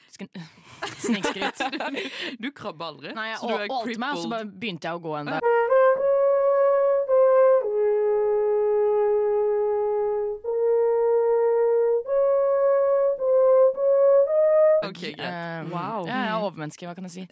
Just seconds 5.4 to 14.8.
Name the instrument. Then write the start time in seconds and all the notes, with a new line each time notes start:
horn
5.42 A#4
5.68 C5
5.97 C#5
7.07 C5
7.61 G#4
10.44 A#4
12.05 C#5
13.18 C5
13.74 C#5
14.27 D#5